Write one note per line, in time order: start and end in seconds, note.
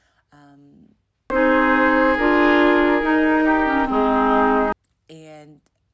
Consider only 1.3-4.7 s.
1.30 2.16 C4
1.30 2.17 D#4
1.30 3.44 G#4
1.30 2.16 C5
2.16 3.02 D4
2.16 3.02 F4
2.16 3.88 A#4
3.02 3.66 D#4
3.02 3.88 D#4
3.44 3.87 G4
3.66 3.84 C#4
3.84 4.69 C4
3.84 4.72 G#4
3.90 4.72 G#3
3.90 4.72 D#4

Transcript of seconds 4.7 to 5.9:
and